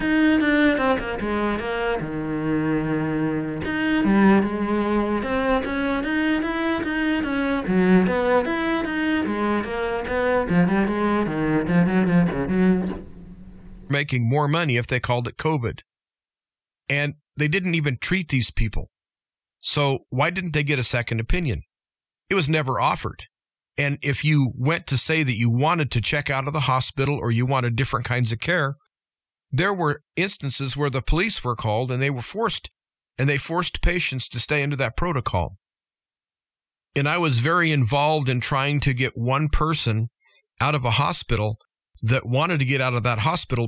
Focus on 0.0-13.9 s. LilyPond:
\new Staff \with { instrumentName = "cello" } { \time 4/4 \tempo 4 = 149 dis'4 d'4 c'8 ais8 gis4 | ais4 dis2.~ | dis4 dis'4 g4 gis4~ | gis4 c'4 cis'4 dis'4 |
e'4 dis'4 cis'4 fis4 | b4 e'4 dis'4 gis4 | ais4 b4 f8 g8 gis4 | dis4 f8 fis8 f8 cis8 fis4 | }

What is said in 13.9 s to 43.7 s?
making more money if they called it COVID. And they didn't even treat these people. So why didn't they get a second opinion? It was never offered. And if you went to say that you wanted to check out of the hospital or you wanted different kinds of care, there were instances where the police were called and they were forced and they forced patients to stay under that protocol. And I was very involved in trying to get one person out of a hospital that wanted to get out of that hospital